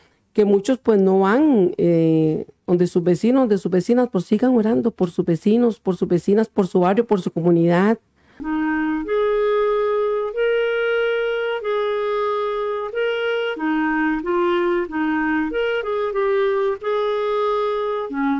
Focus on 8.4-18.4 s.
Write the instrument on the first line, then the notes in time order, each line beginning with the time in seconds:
clarinet
8.40 D#4
9.05 G#4
10.33 A#4
11.61 G#4
12.92 A#4
13.56 D#4
14.22 F4
14.88 D#4
15.51 A#4
15.83 G#4
16.12 G4
16.81 G#4
18.09 C#4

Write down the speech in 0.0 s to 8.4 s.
que muchos pues no van eh, donde sus vecinos, de sus vecinas, pues sigan orando por sus vecinos, por sus vecinas, por su barrio, por su comunidad,